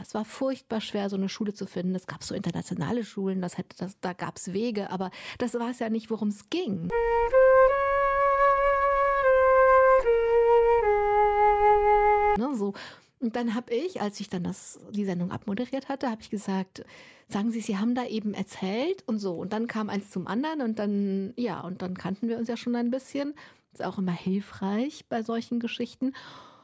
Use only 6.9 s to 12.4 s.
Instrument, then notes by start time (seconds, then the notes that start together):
flute
6.90 A#4
7.31 C5
7.68 C#5
9.23 C5
10.03 A#4
10.81 G#4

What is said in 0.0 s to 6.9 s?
Es war furchtbar schwer, so eine Schule zu finden. Es gab so internationale Schulen, das hätte, das, da gab es Wege, aber das war es ja nicht, worum es ging.